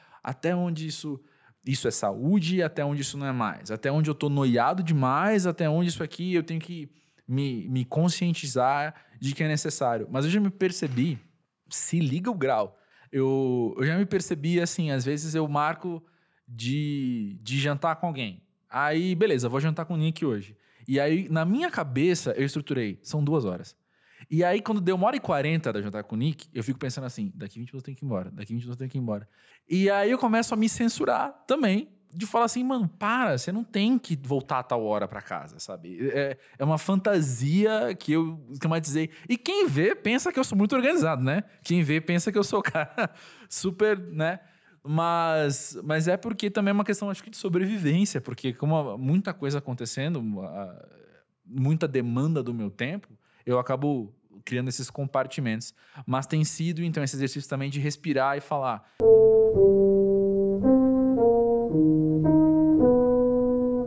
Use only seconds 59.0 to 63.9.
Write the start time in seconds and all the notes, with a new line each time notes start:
59.00 A3
59.54 G3
60.63 C4
61.16 A#3
61.70 D#3
62.24 D#4
62.79 B3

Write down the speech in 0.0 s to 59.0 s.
até onde isso isso é saúde e até onde isso não é mais. Até onde eu tô noiado demais, até onde isso aqui eu tenho que me, me conscientizar de que é necessário. Mas eu já me percebi, se liga o grau. Eu, eu já me percebi assim, às vezes eu marco de, de jantar com alguém. Aí, beleza, vou jantar com o Nick hoje. E aí, na minha cabeça, eu estruturei, são duas horas. E aí, quando deu uma hora e quarenta da jantar com o Nick, eu fico pensando assim: daqui 20 minutos tenho que ir embora, daqui 20 minutos tenho que ir embora. E aí eu começo a me censurar também, de falar assim, mano, para, você não tem que voltar a tal hora para casa, sabe? É, é uma fantasia que eu esquematizei. E quem vê pensa que eu sou muito organizado, né? Quem vê pensa que eu sou cara super, né? Mas, mas é porque também é uma questão, acho que, de sobrevivência, porque como muita coisa acontecendo, muita demanda do meu tempo, eu acabo criando esses compartimentos. Mas tem sido, então, esse exercício também de respirar e falar.